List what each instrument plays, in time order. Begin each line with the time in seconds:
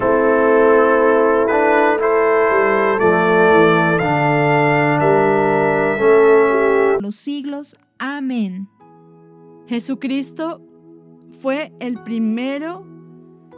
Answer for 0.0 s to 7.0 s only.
0.00 tuba A3, trombone C4, horn E4, trumpet A4
1.47 trombone D4, trumpet B4
1.99 trombone E4, horn A4, trumpet C5
2.49 tuba G3
2.97 tuba F3, trombone A3, trumpet D5
3.50 tuba E3
3.98 tuba D3, trombone D4, trumpet F5
4.99 tuba G3, horn A#4, trumpet E5
5.97 tuba A3, trombone C#4, horn A4
6.50 horn G4